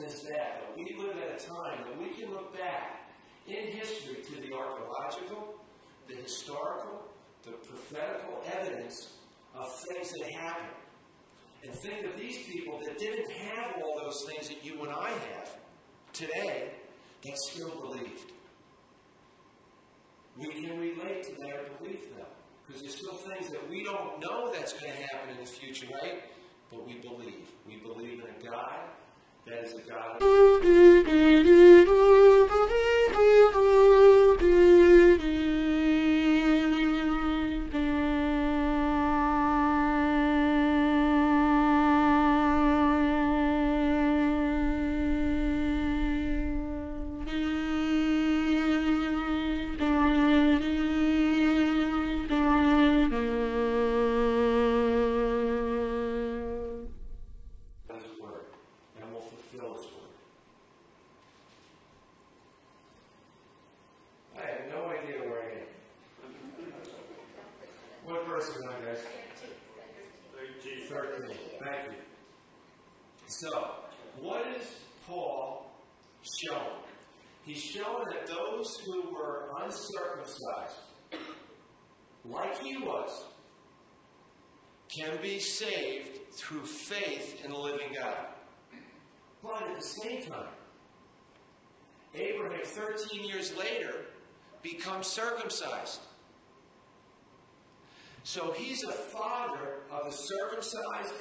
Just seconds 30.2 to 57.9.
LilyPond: \new Staff \with { instrumentName = "viola" } { \time 4/4 \tempo 4 = 72 g'8 f'8 dis'8 f'8 g'8. gis'16 ais'8 gis'8 | g'4 f'4 dis'2~ | dis'4 d'2.~ | d'1~ |
d'1~ | d'8 dis'2. d'8~ | d'8 dis'2 d'4 ais8~ | ais1 | }